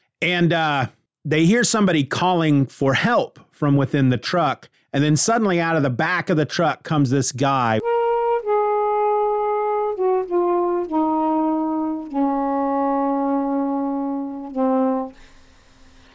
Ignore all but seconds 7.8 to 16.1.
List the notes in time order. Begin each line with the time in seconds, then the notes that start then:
7.80 A#4
8.42 G#4
9.94 F#4
10.25 F4
10.86 D#4
12.07 C#4
14.51 C4